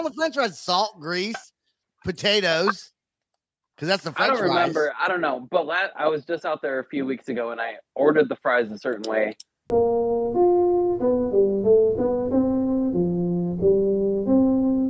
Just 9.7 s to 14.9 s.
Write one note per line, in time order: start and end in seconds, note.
9.70 10.34 A#3
10.34 10.99 F4
11.00 11.32 B3
11.32 11.63 G3
11.63 11.96 A3
11.97 12.30 B3
12.31 12.93 C4
12.93 13.58 F3
13.61 14.26 G3
14.26 14.90 C4